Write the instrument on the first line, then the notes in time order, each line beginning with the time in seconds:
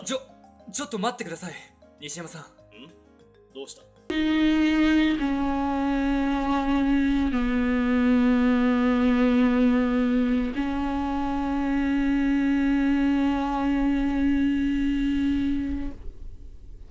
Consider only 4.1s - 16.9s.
viola
4.10 D#4
5.19 C#4
7.31 B3
10.55 C#4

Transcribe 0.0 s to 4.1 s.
ちょ、ちょっと待ってください。西山さん。ん？どうした？